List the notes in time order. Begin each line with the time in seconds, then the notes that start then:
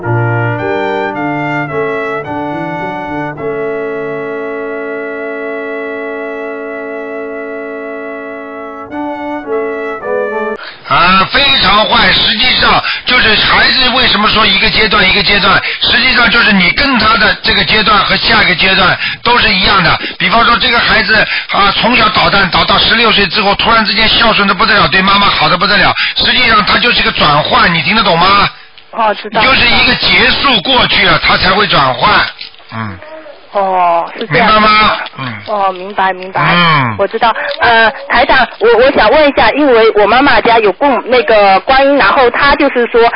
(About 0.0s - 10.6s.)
0.00 A#2 D4 F4 A#4
0.58 G3 A#4 G5
1.14 D3 A4 F5
1.67 A3 C#4 E5
2.24 D3 D4 F#5
2.51 E3
2.80 F#3
3.08 D3
3.36 A3 C#4 E5
8.89 D4 F#5
9.43 A3 C#4
9.50 E5
10.01 G#3 B3 D5
10.29 A3